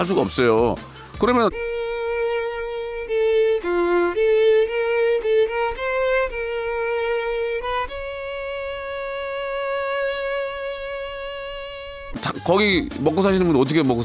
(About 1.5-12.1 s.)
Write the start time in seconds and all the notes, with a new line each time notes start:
1.52 A#4
3.07 A4
3.63 F4
4.15 A4
4.67 A#4
5.22 A4
5.48 A#4
5.76 C5
6.29 A#4
7.61 B4
7.88 C#5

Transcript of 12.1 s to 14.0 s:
다, 거기 먹고 사시는 분들 어떻게 먹고